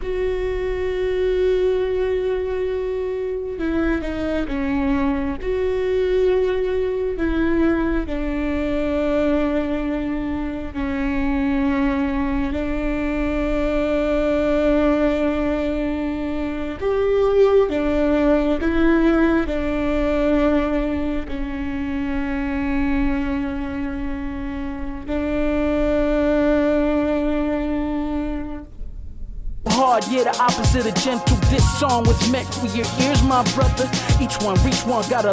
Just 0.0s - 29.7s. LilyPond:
\new Staff \with { instrumentName = "viola" } { \time 4/4 \tempo 4 = 67 fis'1 | e'8 dis'8 cis'4 fis'2 | e'4 d'2. | cis'2 d'2~ |
d'2~ d'8. g'4 d'16~ | d'8. e'4 d'2 cis'16~ | cis'1 | d'1 | }